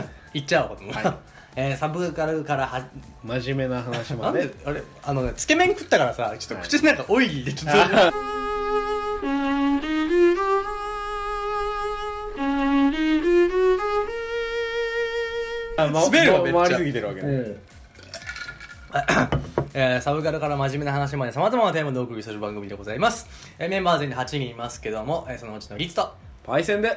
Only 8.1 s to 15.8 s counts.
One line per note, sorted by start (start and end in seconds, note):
8.10 9.22 G#4
9.22 9.80 C#4
9.82 10.09 D#4
10.09 10.35 F4
10.35 10.63 G4
10.63 12.34 G#4
12.36 12.92 C#4
12.92 13.21 D#4
13.23 13.49 F4
13.49 13.78 F#4
13.78 14.07 G#4
14.07 15.78 A#4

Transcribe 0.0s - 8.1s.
言っちゃおうかと思う。はいえーサブカルからは、真面目な話までなんで。、あれ、あのね、つけ麺食ったからさ、ちょっと口の中オイリーでちょっと、